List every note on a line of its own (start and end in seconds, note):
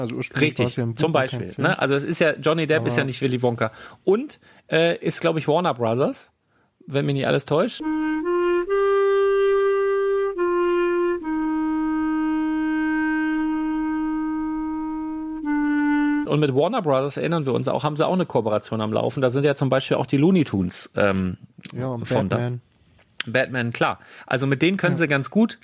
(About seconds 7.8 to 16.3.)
7.80 8.21 D#4
8.21 8.64 F4
8.66 10.35 G4
10.35 11.19 F4
11.20 15.42 D#4
15.42 16.25 D4